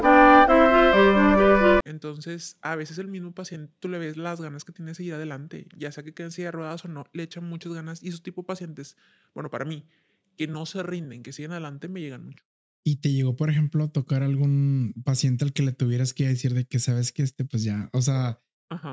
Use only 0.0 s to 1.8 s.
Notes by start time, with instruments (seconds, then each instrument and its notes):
0.00 bassoon B3, clarinet D4, oboe D5, flute G5
0.46 bassoon C4, clarinet E4, oboe C5, flute E5
0.70 clarinet F4
0.92 bassoon G3, clarinet G4, flute D5
1.14 clarinet D4
1.36 clarinet G4, oboe B4
1.60 clarinet F4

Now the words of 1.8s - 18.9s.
Entonces, a veces el mismo paciente, tú le ves las ganas que tiene de seguir adelante, ya sea que quede en silla de ruedas o no, le echan muchas ganas. Y esos tipos de pacientes, bueno, para mí, que no se rinden, que siguen adelante, me llegan mucho. ¿Y te llegó, por ejemplo, a tocar algún paciente al que le tuvieras que decir de que sabes que este, pues ya, o sea, Ajá.